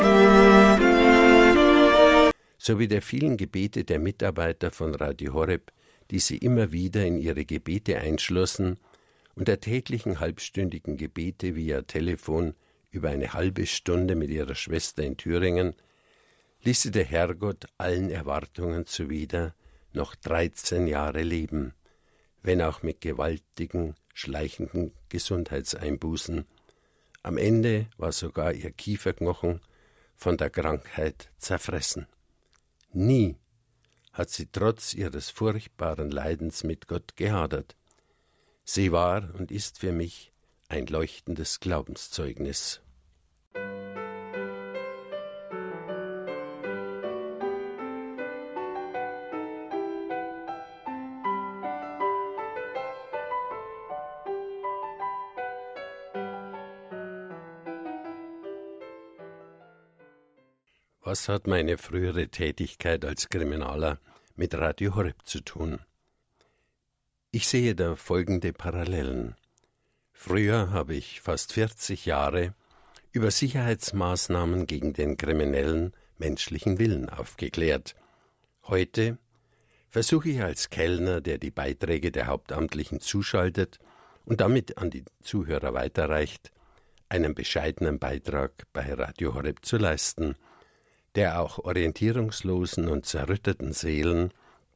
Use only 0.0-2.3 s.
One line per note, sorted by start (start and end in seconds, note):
0.00 0.77 G3
0.00 0.78 A#3
0.00 0.78 G4
0.00 0.79 E5
0.78 1.55 A3
0.78 1.53 C4
0.78 1.93 F4
0.78 1.55 F5
1.53 2.31 A#3
1.53 1.92 D4
1.53 2.31 D5
1.93 2.31 D#4
1.93 2.31 A#4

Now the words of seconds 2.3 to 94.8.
sowie der vielen Gebete der Mitarbeiter von Radio Horeb, die sie immer wieder in ihre Gebete einschlossen, und der täglichen halbstündigen Gebete via Telefon über eine halbe Stunde mit ihrer Schwester in Thüringen, ließ sie der Herrgott allen Erwartungen zuwider noch dreizehn Jahre leben, wenn auch mit gewaltigen, schleichenden Gesundheitseinbußen, am Ende war sogar ihr Kieferknochen von der Krankheit zerfressen. Nie hat sie trotz ihres furchtbaren Leidens mit Gott gehadert. Sie war und ist für mich ein leuchtendes Glaubenszeugnis. Was hat meine frühere Tätigkeit als Kriminaler mit Radio Horeb zu tun? Ich sehe da folgende Parallelen. Früher habe ich fast 40 Jahre über Sicherheitsmaßnahmen gegen den kriminellen menschlichen Willen aufgeklärt. Heute versuche ich als Kellner, der die Beiträge der Hauptamtlichen zuschaltet und damit an die Zuhörer weiterreicht, einen bescheidenen Beitrag bei Radio Horeb zu leisten– der auch orientierungslosen und zerrütteten Seelen